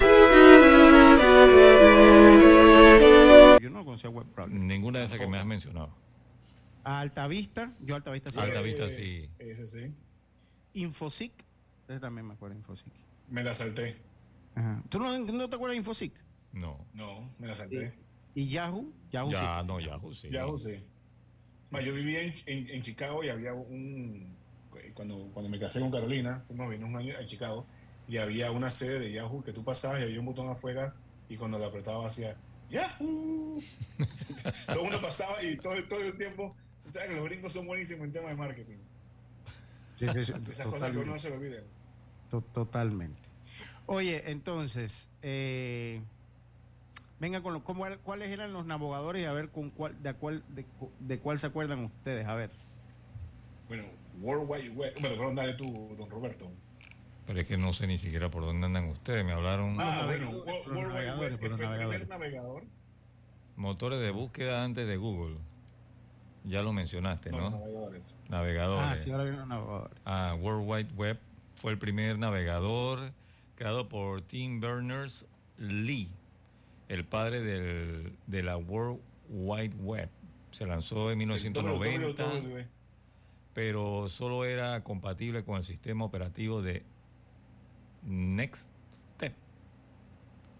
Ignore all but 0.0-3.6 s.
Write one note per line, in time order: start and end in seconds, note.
0.00 0.32 E4
0.00 0.30 G#4
0.00 0.91 B4
0.00 1.16 E5
0.30 0.60 D#4
0.30 0.60 F#4
0.60 1.19 C#4
0.60 1.20 E4
0.91 1.17 A#4
1.16 1.49 B3
1.16 1.79 F#4
1.16 2.67 B4
1.16 2.36 D5
1.50 1.80 A3
1.79 2.40 G#3
1.79 2.98 E4
2.40 3.00 A3
2.40 3.00 C#5
2.70 3.29 A4
2.98 3.58 B3
2.98 3.58 D4
2.98 3.58 D5
3.29 3.58 F#4